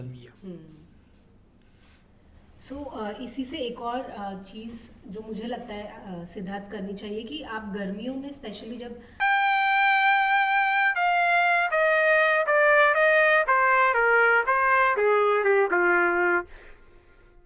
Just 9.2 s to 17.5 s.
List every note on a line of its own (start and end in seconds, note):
9.20 10.95 G5
10.95 11.70 F5
11.71 12.46 D#5
12.46 12.94 D5
12.94 13.44 D#5
13.47 13.94 C5
13.94 14.44 A#4
14.46 14.96 C5
14.96 15.44 G#4
15.44 15.69 G4
15.70 16.45 F4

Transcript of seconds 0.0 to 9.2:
Yeah. Mm. So so, uh, इसी से एक और uh, चीज़ जो मुझे लगता है uh, Siddharth करनी चाहिए कि आप गर्मियों में स्पेशली जब